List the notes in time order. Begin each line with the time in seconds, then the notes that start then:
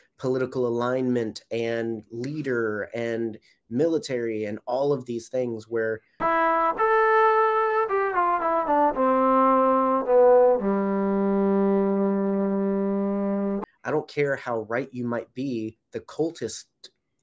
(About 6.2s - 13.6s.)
6.20 E4
6.78 A4
7.88 G4
8.14 F4
8.40 E4
8.66 D4
8.94 C4
10.05 B3
10.59 G3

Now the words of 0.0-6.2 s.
political alignment and leader and military and all of these things where